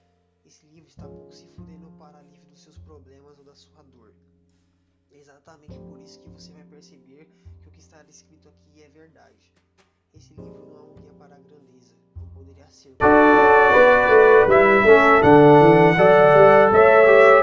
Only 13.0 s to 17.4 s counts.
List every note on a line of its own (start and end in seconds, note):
13.00 13.35 D4
13.00 14.50 F#4
13.00 13.72 A4
13.00 14.48 D5
13.35 13.72 C#4
13.72 14.08 B3
13.72 14.83 B4
14.08 14.46 A3
14.46 14.83 G3
14.46 14.86 E4
14.46 15.22 E5
14.84 15.21 A3
14.84 15.21 C#4
14.84 15.96 A4
15.21 15.60 D3
15.21 15.95 D4
15.21 16.70 F#5
15.60 15.97 E3
15.97 16.33 F#3
15.97 17.06 A4
15.97 16.71 D5
16.33 16.70 G3
16.71 17.43 A3
16.71 17.43 C#5
16.71 17.43 E5
17.06 17.43 G4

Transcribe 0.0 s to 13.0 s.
Esse livro está pouco se fudendo para alívio dos seus problemas ou da sua dor. É exatamente por isso que você vai perceber que o que está escrito aqui é verdade. Esse livro não é um guia para a grandeza. Não poderia ser,